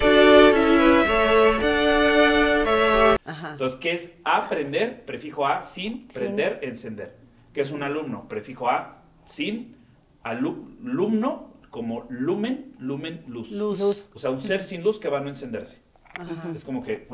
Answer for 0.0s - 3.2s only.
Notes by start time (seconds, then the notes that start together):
0.00 D4 F#4 A4 D5
0.51 C#4 E4 E5
0.78 B4
1.07 A3 A4 C#5
1.60 D4 D5 F#5
2.64 A3 C#5 E5
2.93 G4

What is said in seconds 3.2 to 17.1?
Ajá. Entonces, ¿qué es aprender? Prefijo a, sin, prender, encender. ¿Qué es un alumno? Prefijo a, sin, alu- alumno, como lumen, lumen, luz. Luz. Luz. O sea, un ser sin luz que va a no encenderse. Ajá. Es como que,